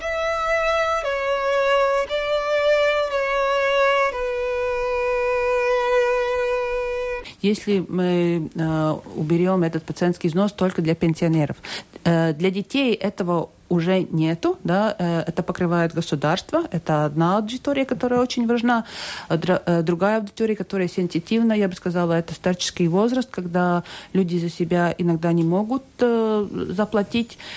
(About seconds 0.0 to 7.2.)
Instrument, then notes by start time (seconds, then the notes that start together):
violin
0.00 E5
1.03 C#5
2.09 D5
3.10 C#5
4.11 B4